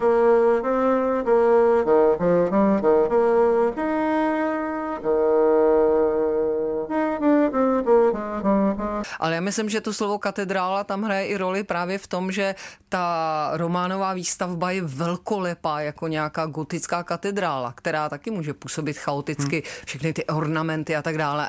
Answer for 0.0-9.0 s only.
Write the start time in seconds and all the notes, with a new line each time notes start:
0.00 A#3
0.62 C4
1.25 A#3
1.84 D#3
2.19 F3
2.50 G3
2.81 D#3
3.09 A#3
3.76 D#4
5.02 D#3
6.88 D#4
7.19 D4
7.51 C4
7.85 A#3
8.12 G#3
8.42 G3
8.77 G#3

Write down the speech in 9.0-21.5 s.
Ale já myslím, že to slovo katedrála tam hraje i roli právě v tom, že ta románová výstavba je velkolepá jako nějaká gotická katedrála, která taky může působit chaoticky, hmm. všechny ty ornamenty a tak dále.